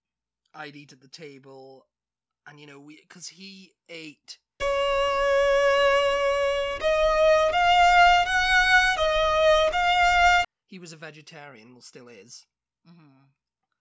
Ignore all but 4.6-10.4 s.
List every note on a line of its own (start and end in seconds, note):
4.60 6.80 C#5
6.81 7.52 D#5
7.52 8.25 F5
8.26 8.96 F#5
8.96 9.70 D#5
9.72 10.45 F5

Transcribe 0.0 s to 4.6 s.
I'd eat at the table, and you know, we because he ate,